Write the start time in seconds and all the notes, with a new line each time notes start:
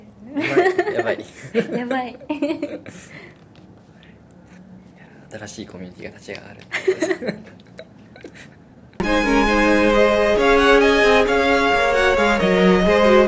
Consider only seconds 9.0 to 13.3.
9.00 G#3 D#4 C5 G#5
9.24 C#4 A#4
9.46 D#4 C5
9.92 G#4 D#5
10.37 C#4 C#5 F5
10.57 F#5
10.80 D#5 G#5
11.03 C4
11.26 C#4 C#5 F5
11.73 A#3
11.93 F#4 F#5
12.16 G#3 G#4 F5
12.37 F#3 A#4 D#5
12.83 G#3 G#4 C5
13.05 F#4